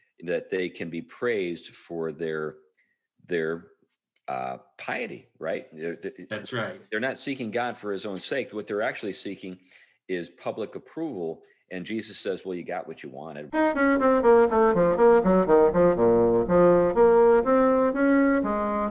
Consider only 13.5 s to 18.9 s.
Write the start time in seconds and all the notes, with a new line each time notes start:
13.53 D#4
13.74 C#4
13.99 C4
14.22 A#3
14.50 A3
14.74 F3
14.96 A#3
15.23 F#3
15.46 D#3
15.73 F3
15.95 A#2
16.48 F3
16.94 A#3
17.43 C4
17.93 C#4
18.43 G#3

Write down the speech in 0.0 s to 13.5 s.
that they can be praised for their their uh, piety right? They're, they're, that's right. they're not seeking god for his own sake. What they're actually seeking is public approval and jesus says well you got what you wanted.